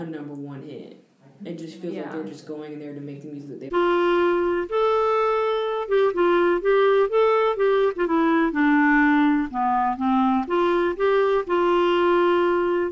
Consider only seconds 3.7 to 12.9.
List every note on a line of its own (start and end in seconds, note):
3.71 4.68 F4
4.69 5.88 A4
5.88 6.12 G4
6.13 6.61 F4
6.61 7.09 G4
7.09 7.56 A4
7.56 7.92 G4
7.96 8.07 F4
8.07 8.51 E4
8.51 9.48 D4
9.50 9.96 B3
9.96 10.45 C4
10.47 10.95 F4
10.96 11.44 G4
11.46 12.91 F4